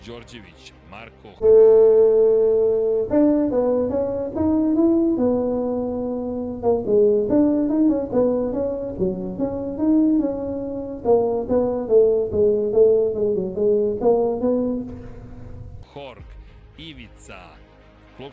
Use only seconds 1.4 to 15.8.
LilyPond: \new Staff \with { instrumentName = "tuba" } { \time 4/4 \tempo 4 = 143 a1 | d'4 b4 cis'4 dis'4 | e'4 b2.~ | b8 ais8 gis4 d'4 dis'8 cis'8 |
b4 cis'4 fis4 cis'4 | dis'4 cis'2 ais4 | b4 a4 gis4 a4 | gis8 fis8 gis4 ais4 b4 | }